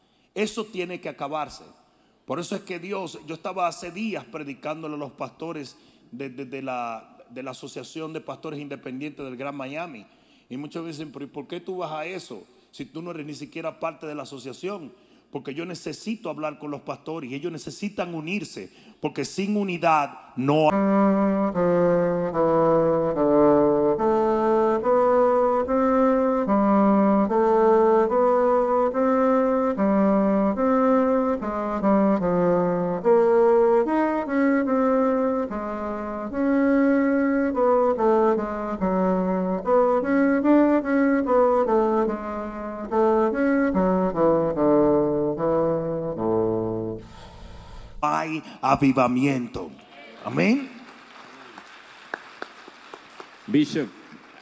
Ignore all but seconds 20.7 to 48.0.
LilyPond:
\new Staff \with { instrumentName = "bassoon" } { \time 4/4 \tempo 4 = 73 g4 f4 e4 d4 | a4 b4 c'4 g4 | a4 b4 c'4 g4 | c'4 gis8 g8 f4 ais4 |
dis'8 cis'8 c'4 gis4 cis'4~ | cis'8 b8 a8 gis8 fis4 b8 cis'8 | d'8 cis'8 b8 a8 gis4 a8 cis'8 | fis8 e8 d4 e4 a,4 | }